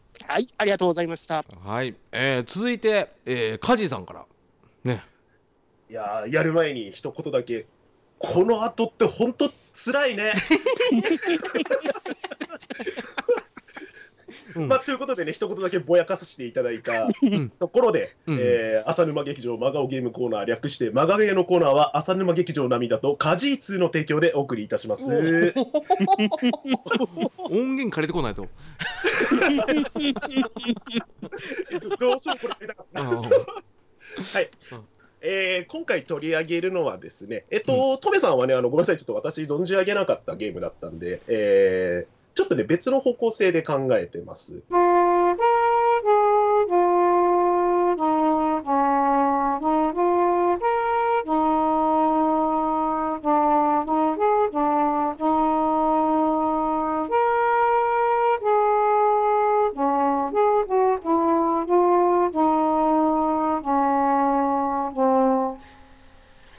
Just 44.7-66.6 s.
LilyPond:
\new Staff \with { instrumentName = "saxophone" } { \time 4/4 \tempo 4 = 92 f'4 ais'4 gis'4 f'4~ | f'4 dis'4 cis'4. dis'8 | f'4 ais'4 dis'2~ | dis'4 d'4 dis'8 gis'8 d'4 |
dis'2. ais'4~ | ais'4 gis'2 cis'4 | gis'8 fis'8 e'4 f'4 dis'4~ | dis'4 cis'2 c'4 | }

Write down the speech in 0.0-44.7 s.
はい、ありがとうございました。はい。えー、続いて、えー、カジさんから。ね。いやーやる前に一言だけ。この後って本当辛いね。うんまあ、ということでね、一言だけぼやかさせていただいたんところで、うんえー浅沼劇場真顔ゲームコーナー略して、真顔ゲーのコーナーは浅沼劇場涙とカジー2の提供でお送りいたします。音源借りてこないと。えっとどうしてもこれ はい。えー今回取り上げるのはですね、えっと、トメさんはね、あの、ごめんなさい、ちょっと私存じ上げなかったゲームだったんで、えーちょっとね、別の方向性で考えてます。